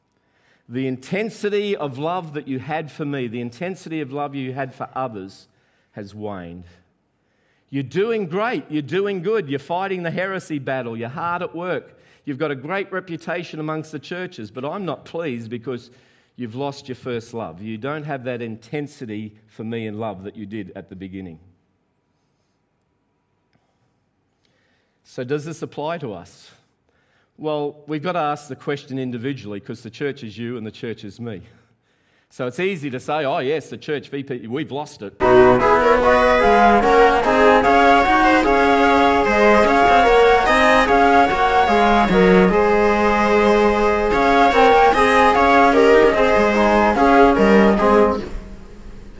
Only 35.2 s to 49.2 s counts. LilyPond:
<<
  \new Staff \with { instrumentName = "flute" } { \time 4/4 \tempo 4 = 148 b'4. cis''8 dis''4 f''4 | fis''4 gis''4 f''4 fis''4 | f''2 dis''4 f''4 | fis''4 gis''4 f''4 fis''4 |
f''4 dis''2.~ | dis''2 f''4 g''4 | gis''4 f''4 dis''2 | gis''4 f''4 dis''2 | }
  \new Staff \with { instrumentName = "viola" } { \time 4/4 fis'4 gis'8 ais'8 b'2 | ais'4 gis'4 cis''4. c''8 | cis''2 c''4 cis''4~ | cis''4 dis''4 cis''2~ |
cis''2 c''2~ | c''2 cis''2 | dis''4 cis''4 ais'4 c''4~ | c''4 gis'4 ais'4 gis'4 | }
  \new Staff \with { instrumentName = "trombone" } { \time 4/4 dis'4 e'4 fis'4 gis'4 | cis'4 dis'4 gis'4 fis'4 | gis'1 | ais'4 dis'4 gis'4 fis'4 |
gis'4 ais'4 gis'2~ | gis'2. ais'4 | gis'2 g'4 gis'4 | dis'4 cis'2 c'4 | }
  \new Staff \with { instrumentName = "cello" } { \time 4/4 b,4 b2 gis4 | ais4 c'4 cis'4 dis'4 | cis'2 gis4 cis'8 c'8 | ais4 c'4 cis'4 ais4 |
gis4 fis4 gis2~ | gis2 cis'4 c'8 ais8 | c'4 cis'4. dis'16 cis'16 c'8 gis8~ | gis4 cis'4 g4 gis4 | }
>>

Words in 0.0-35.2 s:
The intensity of love that you had for me, the intensity of love you had for others, has waned. You're doing great, you're doing good, you're fighting the heresy battle, you're hard at work, You've got a great reputation amongst the churches, but I'm not pleased because you've lost your first love. You don't have that intensity for me in love that you did at the beginning. So, does this apply to us? Well, we've got to ask the question individually because the church is you and the church is me. So it's easy to say, oh, yes, the church, VP, we've lost it.